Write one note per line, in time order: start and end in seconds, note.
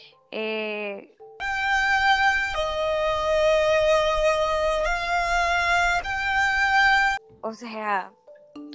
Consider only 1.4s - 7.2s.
1.40 2.54 G5
2.54 4.85 D#5
4.85 6.00 F5
6.04 7.17 G5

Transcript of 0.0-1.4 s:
Eh,